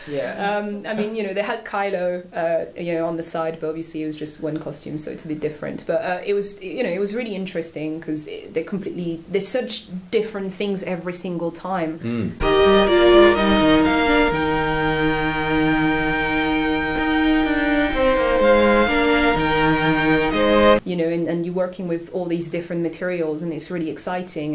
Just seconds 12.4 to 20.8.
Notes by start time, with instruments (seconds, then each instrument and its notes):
12.40 cello D#3, viola G4, violin A#4 D#5
12.64 cello G3
12.87 cello A#3, viola F4, violin D5
13.12 cello G#3
13.34 cello G3, viola D#4, violin D#5
13.61 cello D#3
13.84 cello A#3, violin F5
14.06 viola D4
14.31 cello D#3, viola D#4, violin G5
16.97 cello D#4
17.44 cello D4
17.93 cello C4, violin C5
18.16 cello A#3
18.39 cello G#3, violin F5
18.87 cello A#3, viola D4, violin A#4
19.34 cello D#3, viola D#4, violin G5
20.30 cello G#3, violin C5 D#5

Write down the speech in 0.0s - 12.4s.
Yeah. Um, I mean, you know, they had Kylo, uh, you know, on the side, but obviously it was just one costume, so it's a bit different. But uh, it was, you know, it was really interesting because they're completely, there's such different things every single time Mm.